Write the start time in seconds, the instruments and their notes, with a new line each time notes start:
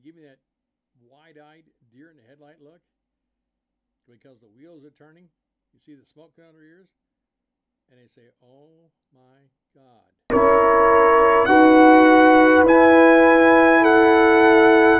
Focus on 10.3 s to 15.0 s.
10.30 tuba C#4, trombone E4, horn A#4, trumpet C#5
11.45 tuba D#4, trombone F#4, horn B4, trumpet F#5
12.63 tuba E4, trombone E4, trumpet G#5
13.81 horn A4, trumpet F#5